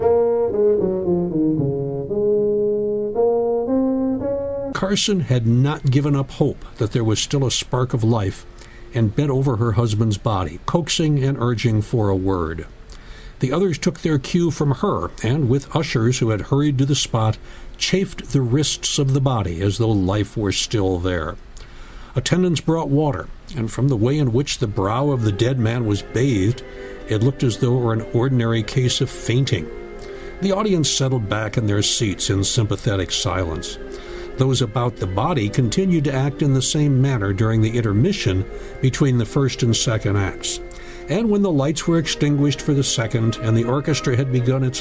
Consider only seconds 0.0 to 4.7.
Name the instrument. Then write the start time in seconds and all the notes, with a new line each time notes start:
tuba
0.00 A#3
0.51 G#3
0.79 F#3
1.05 F3
1.30 D#3
1.58 C#3
2.08 G#3
3.14 A#3
3.67 C4
4.20 C#4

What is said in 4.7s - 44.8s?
Carson had not given up hope that there was still a spark of life and bent over her husband's body, coaxing and urging for a word. The others took their cue from her, and with ushers who had hurried to the spot, chafed the wrists of the body as though life were still there. Attendants brought water, and from the way in which the brow of the dead man was bathed, it looked as though it were an ordinary case of fainting. The audience settled back in their seats in sympathetic silence. Those about the body continued to act in the same manner during the intermission between the first and second acts. And when the lights were extinguished for the second and the orchestra had begun its